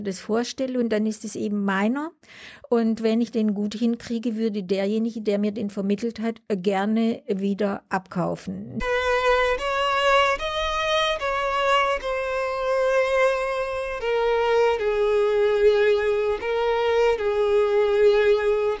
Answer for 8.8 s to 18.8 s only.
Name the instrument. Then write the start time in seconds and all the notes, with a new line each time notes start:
violin
8.80 B4
9.58 C#5
10.38 D#5
11.19 C#5
12.01 C5
14.00 A#4
14.79 G#4
16.40 A#4
17.17 G#4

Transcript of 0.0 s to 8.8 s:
das vorstelle. Und dann ist es eben meiner. Und wenn ich den gut hinkriege, würde derjenige, der mir den vermittelt hat, gerne wieder abkaufen.